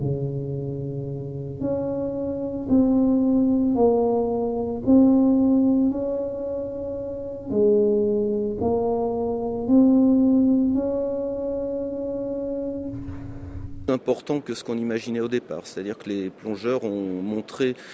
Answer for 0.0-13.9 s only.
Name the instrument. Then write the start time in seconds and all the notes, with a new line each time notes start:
tuba
0.00 C#3
1.60 C#4
2.69 C4
3.75 A#3
4.86 C4
5.90 C#4
7.50 G#3
8.60 A#3
9.67 C4
10.74 C#4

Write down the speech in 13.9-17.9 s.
important que ce qu'on imaginait au départ. C'est-à-dire que les plongeurs ont montré